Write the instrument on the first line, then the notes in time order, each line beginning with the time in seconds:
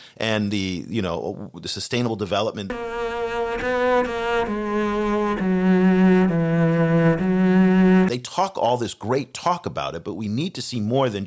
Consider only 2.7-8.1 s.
cello
2.70 A#3
3.61 B3
4.05 A#3
4.46 G#3
5.39 F#3
6.29 E3
7.19 F#3